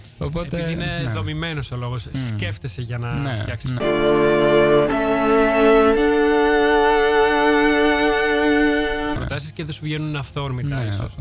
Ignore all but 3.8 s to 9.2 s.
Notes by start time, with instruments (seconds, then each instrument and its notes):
3.80 cello D3, viola A3, violin F4 D5
4.86 cello A3, viola C#4, violin A4 E5
5.94 cello D4, viola D4, violin F#5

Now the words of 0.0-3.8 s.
Οπότε, Επειδή είναι ναι. δομημένος ο λόγος. Σκέφτεσαι για να Ναι, φτιάξεις ναι.